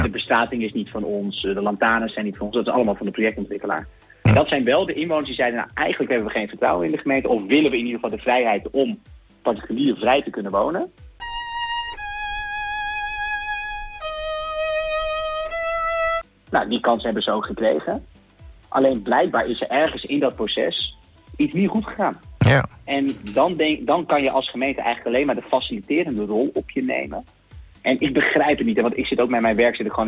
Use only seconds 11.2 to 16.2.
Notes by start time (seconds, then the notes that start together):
11.20 A#5
11.96 G#5
14.00 D#5
15.50 E5